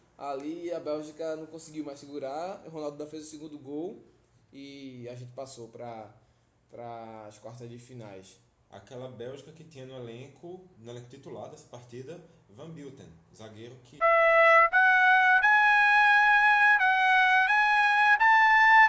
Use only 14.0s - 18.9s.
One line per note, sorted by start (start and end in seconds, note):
14.00 14.70 E5
14.72 15.41 F#5
15.41 16.79 G#5
16.79 17.48 F#5
17.48 18.17 G#5
18.19 18.89 A5